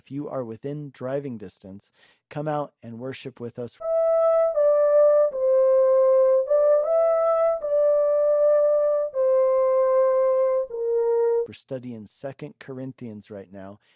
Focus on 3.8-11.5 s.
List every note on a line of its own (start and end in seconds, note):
3.80 4.54 E5
4.54 5.31 D5
5.32 6.46 C5
6.46 6.83 D5
6.83 7.60 E5
7.61 9.13 D5
9.13 10.67 C5
10.70 11.46 A#4